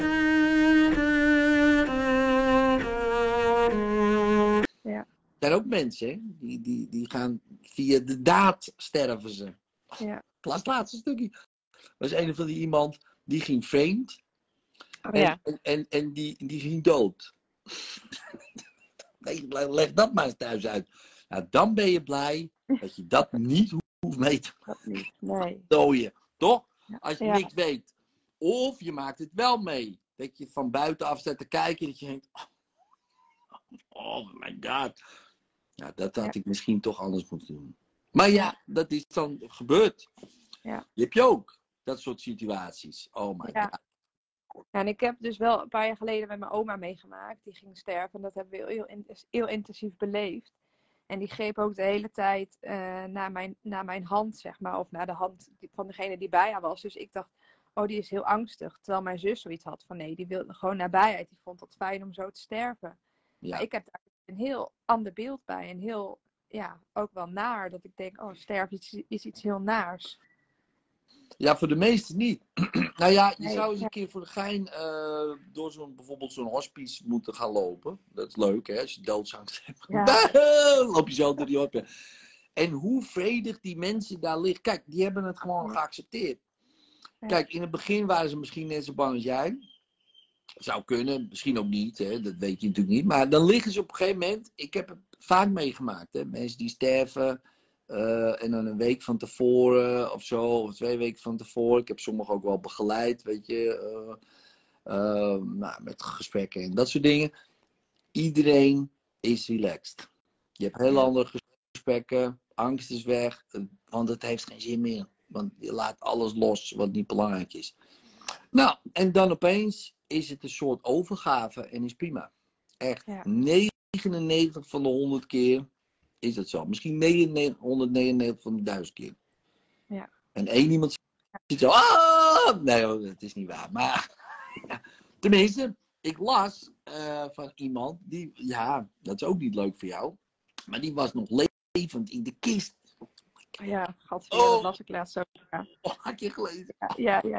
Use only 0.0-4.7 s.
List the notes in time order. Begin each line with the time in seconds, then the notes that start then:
0.00 D#4
0.95 D4
1.86 C4
2.82 A#3
3.70 G#3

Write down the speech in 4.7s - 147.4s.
Ja. Er zijn ook mensen, hè. Die, die, die gaan via de daad sterven ze. Ja. Het laatste stukje. Er was een van die iemand, die ging vreemd. Oh, En, ja. en, en, en die, die ging dood. Leg- dat maar eens thuis uit. Nou, dan ben je blij dat je dat niet hoeft mee te niet. Nee. dooien. Toch? Als je Ja. niks weet. Of je maakt het wel mee. Dat je van buitenaf staat te kijken en dat je denkt... Oh my god. Ja, dat had Ja. ik misschien toch anders moeten doen. Maar ja, dat is dan gebeurd. Ja. Heb je ook. Dat soort situaties. Oh my Ja. god. Ja, en ik heb dus wel een paar jaar geleden met mijn oma meegemaakt. Die ging sterven. En dat hebben we heel, heel, in- heel intensief beleefd. En die greep ook de hele tijd eh, naar, mijn, naar mijn hand, zeg maar. Of naar de hand van degene die bij haar was. Dus ik dacht, oh, die is heel angstig. Terwijl mijn zus zoiets had van, nee, die wilde gewoon nabijheid. Die vond het fijn om zo te sterven. Ja. Maar ik heb daar een heel ander beeld bij. En heel, ja, ook wel naar. Dat ik denk, oh, sterven is, is iets heel naars. Ja, voor de meesten niet. nou ja, je zou eens een keer voor de gein eh, door zo'n, bijvoorbeeld zo'n hospice moeten gaan lopen. Dat is leuk, hè? Als je doodsangst hebt. Ja. loop je zo door die hospice. En hoe vredig die mensen daar liggen. Kijk, die hebben het gewoon geaccepteerd. Kijk, in het begin waren ze misschien net zo bang als jij. Zou kunnen, misschien ook niet, hè? dat weet je natuurlijk niet. Maar dan liggen ze op een gegeven moment. Ik heb het vaak meegemaakt. Hè? Mensen die sterven. Eh, en dan een week van tevoren of zo, of twee weken van tevoren. Ik heb sommigen ook wel begeleid, weet je. eh, eh, nou, met gesprekken en dat soort dingen. Iedereen is relaxed. Je hebt heel Ja. andere gesprekken. Angst is weg, want het heeft geen zin meer. Want je laat alles los wat niet belangrijk is. Nou, en dan opeens is het een soort overgave en is prima. Echt, Ja. 99 van de 100 keer is het zo. Misschien 99, 199 van de 1000 keer. Ja. En één iemand zit zo, ah! Nee, hoor, dat is niet waar. Maar, ja. tenminste, ik las eh, van iemand die, ja, dat is ook niet leuk voor jou. Maar die was nog levend in de kist. Ja, gat, Oh. dat las ik laatst zo. Ja, Oh, had je gelezen? ja, ja.